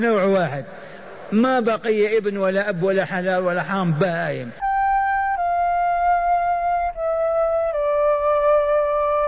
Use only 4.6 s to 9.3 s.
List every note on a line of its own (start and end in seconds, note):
4.60 5.37 G5
5.37 6.92 F5
6.94 7.72 E5
7.72 9.28 D5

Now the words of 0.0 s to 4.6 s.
نوع واحد. ما بقي ابن ولا أب ولا حلال ولا حرام بهائم